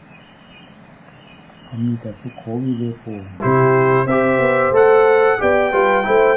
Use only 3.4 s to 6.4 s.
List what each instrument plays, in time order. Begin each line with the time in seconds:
3.40 tuba C3, trombone E4, horn G4, trumpet C5
4.05 tuba C4, trombone G4, horn C5, trumpet E5
4.38 tuba B3
4.70 tuba A3, trombone A4, trumpet F#5
5.38 tuba B3, trombone G4, horn D5, trumpet G5
5.72 tuba G3, trombone F4, horn B4
6.03 tuba A3, trombone E4, horn C5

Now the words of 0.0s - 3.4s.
มีแต่สุขโขวิเวโก